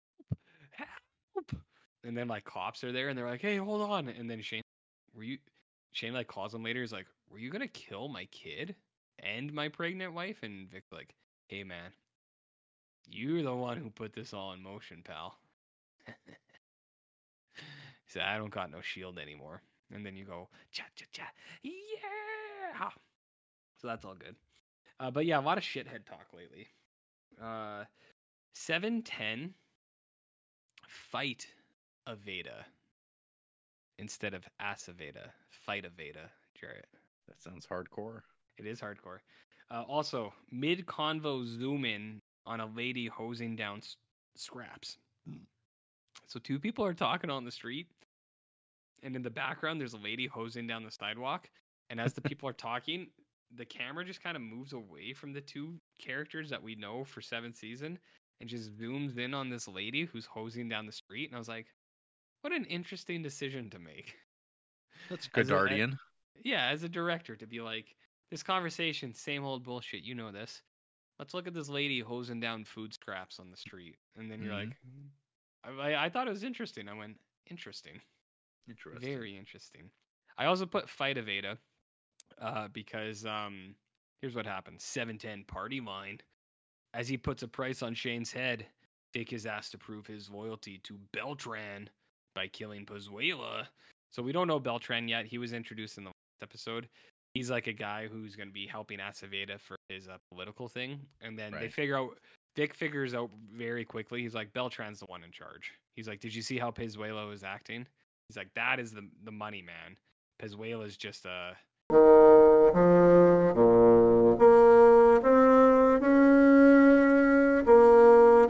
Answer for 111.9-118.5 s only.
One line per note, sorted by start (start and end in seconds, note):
111.90 112.72 D#3
112.73 113.54 F3
113.54 114.36 A#2
114.38 115.21 A#3
115.22 116.00 C4
116.00 117.64 C#4
117.66 118.48 A#3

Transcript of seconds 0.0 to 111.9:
"Help!" and then like cops are there, and they're like, "Hey, hold on," and then Shane, were you? Shane like calls him later. He's like, "Were you gonna kill my kid and my pregnant wife?" And Vic like, "Hey, man, you're the one who put this all in motion, pal." he said, "I don't got no shield anymore." And then you go, "Cha cha cha, yeah!" So that's all good. Uh, but yeah, a lot of shithead talk lately. Uh, seven ten. Fight Aveda instead of Aceveda. Fight Aveda, Jarrett. That sounds hardcore. It is hardcore. Uh, also, mid convo zoom in on a lady hosing down s- scraps. So two people are talking on the street, and in the background there's a lady hosing down the sidewalk. And as the people are talking, the camera just kind of moves away from the two characters that we know for seventh season, and just zooms in on this lady who's hosing down the street. And I was like, what an interesting decision to make. That's as- Godardian. Yeah, as a director, to be like, this conversation, same old bullshit. You know this. Let's look at this lady hosing down food scraps on the street, and then you're Mhm. like, I, I, thought it was interesting. I went, interesting, Interesting. very interesting. I also put fight Aveda, uh, because um, here's what happens: seven ten party line. As he puts a price on Shane's head, Dick is asked to prove his loyalty to Beltran by killing Pezuela. So we don't know Beltran yet. He was introduced in the last episode. He's like a guy who's going to be helping Aceveda for his uh, political thing, and then they figure out. Dick figures out very quickly. He's like, Beltran's the one in charge. He's like, Did you see how Pezuela is acting? He's like, That is the the money man. Pezuela's just a